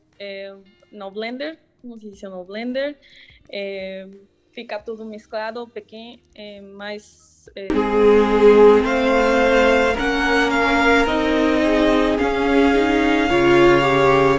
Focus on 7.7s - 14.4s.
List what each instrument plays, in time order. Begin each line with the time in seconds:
7.70 cello G#3, viola C4, violin G#4
8.83 cello A3, violin C5 F5
9.94 cello A#3, viola C#4, violin A#4 F#5
10.50 violin F5
11.06 cello C4, viola D#4, violin D#5
11.64 violin G#4
12.18 viola C#4, cello C#4, violin F5
12.74 viola D#4
13.29 cello C#3, viola F4, violin C#5
13.81 viola G4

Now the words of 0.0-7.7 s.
é, no blender, como se diz no blender, fica tudo mesclado, pequeno, mais